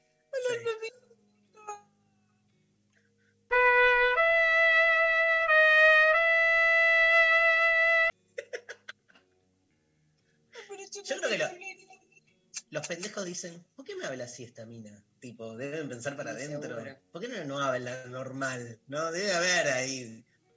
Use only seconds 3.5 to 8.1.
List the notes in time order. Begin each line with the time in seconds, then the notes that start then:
3.51 B4
4.16 E5
5.47 D#5
6.13 E5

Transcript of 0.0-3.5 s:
Sí.